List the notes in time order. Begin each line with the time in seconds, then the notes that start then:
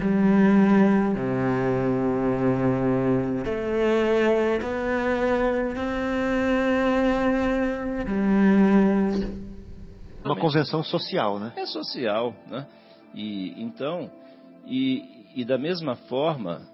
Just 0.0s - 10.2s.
0.00 G3
1.14 C3
3.45 A3
4.61 B3
5.75 C4
8.06 G3